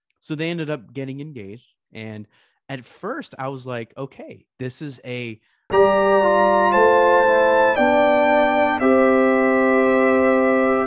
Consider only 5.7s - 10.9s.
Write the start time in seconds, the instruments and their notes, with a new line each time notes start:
5.70 tuba G3, trombone G4, horn D5, trumpet A#5
6.22 trombone F4
6.72 tuba A3, horn C5, trumpet A5
7.26 trombone E4
7.75 tuba B3, trombone D4, horn D5, trumpet G5
8.79 tuba C4, trombone G4, horn C5, trumpet E5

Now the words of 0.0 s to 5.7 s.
So they ended up getting engaged. And at first, I was like, okay, this is a